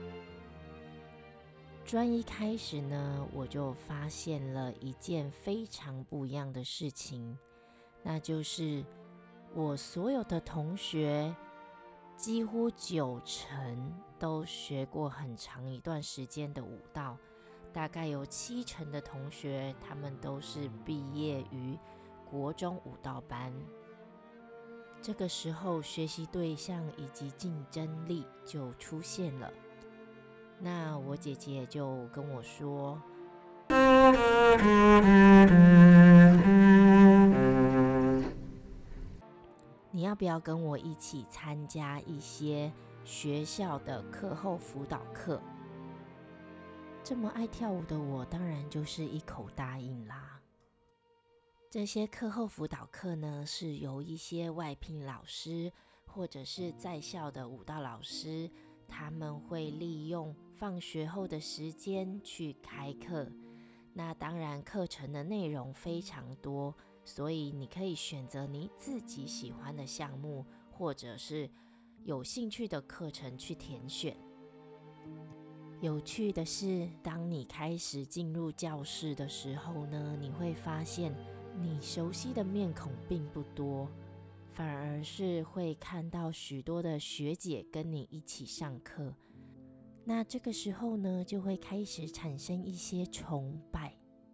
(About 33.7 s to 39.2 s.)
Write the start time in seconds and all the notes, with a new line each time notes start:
33.70 C4
34.14 A#3
34.60 G#3
35.02 G3
35.49 F3
36.43 G3
37.31 C3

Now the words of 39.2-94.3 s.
：“你要不要跟我一起参加一些学校的课后辅导课？”这么爱跳舞的我，当然就是一口答应啦。这些课后辅导课呢，是由一些外聘老师或者是在校的舞蹈老师，他们会利用放学后的时间去开课。那当然，课程的内容非常多，所以你可以选择你自己喜欢的项目，或者是有兴趣的课程去填选。有趣的是，当你开始进入教室的时候呢，你会发现你熟悉的面孔并不多，反而是会看到许多的学姐跟你一起上课。那这个时候呢，就会开始产生一些崇拜，